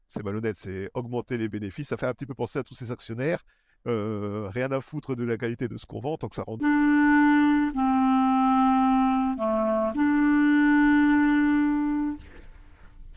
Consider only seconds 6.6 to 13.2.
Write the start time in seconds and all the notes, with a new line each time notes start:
6.60 D4
7.74 C4
9.37 A3
9.94 D4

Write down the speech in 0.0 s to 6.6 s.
C'est malhonnête. C'est augmenter les bénéfices. Ça fait un petit peu penser à tous ces actionnaires. Euh, rien à foutre de la qualité de ce qu'on vend tant que ça rentre